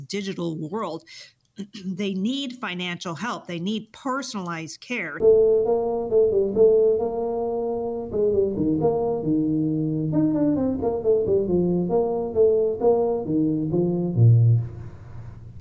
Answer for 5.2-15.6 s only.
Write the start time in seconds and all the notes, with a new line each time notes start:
5.20 A3
5.65 A#3
6.10 A3
6.31 G3
6.54 A3
6.99 A#3
8.11 G#3
8.32 G3
8.56 D#3
8.81 A#3
9.23 D#3
10.12 D#4
10.34 D4
10.56 C4
10.82 A#3
11.03 A3
11.26 G3
11.47 F3
11.89 A#3
12.34 A3
12.80 A#3
13.25 D#3
13.71 F3
14.15 A#2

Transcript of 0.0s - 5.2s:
digital world. they need financial help. They need personalized care.